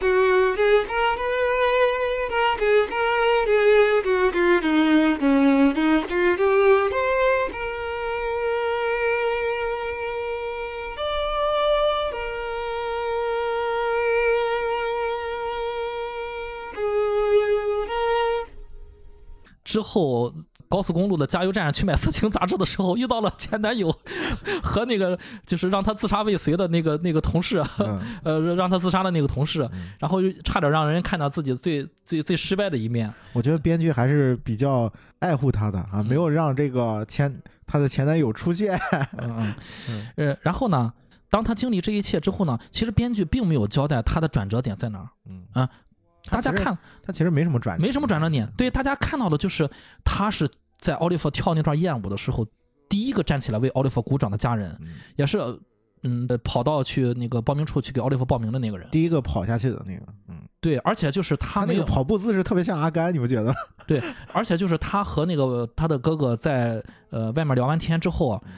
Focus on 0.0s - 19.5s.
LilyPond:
\new Staff \with { instrumentName = "violin" } { \time 4/4 \tempo 4 = 104 fis'4 gis'8 ais'8 b'2 | ais'8 gis'8 ais'4 gis'4 fis'8 f'8 | dis'4 cis'4 dis'8 f'8 g'4 | c''4 ais'2.~ |
ais'2. d''4~ | d''4 ais'2.~ | ais'1~ | ais'4 gis'2 ais'4 | }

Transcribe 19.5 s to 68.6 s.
之后，高速公路的加油站去买色情杂志的时候，遇到了前男友和那个就是让他自杀未遂的那个那个同事，呃，让他自杀的那个同事，然后差点让人看到自己最最最失败的一面。我觉得编剧还是比较爱护他的啊，没有让这个前他的前男友出现。嗯嗯，呃，然后呢？当他经历这一切之后呢，其实编剧并没有交代他的转折点在哪儿。嗯啊，大家看他其实没什么转，没什么转折点。对，大家看到的就是他是在奥利弗跳那段艳舞的时候，第一个站起来为奥利弗鼓掌的家人，也是。嗯，跑到去那个报名处去给奥利弗报名的那个人，第一个跑下去的那个，嗯，对，而且就是他那个跑步姿势特别像阿甘，你不觉得？对，而且就是他和那个他的哥哥在呃外面聊完天之后啊，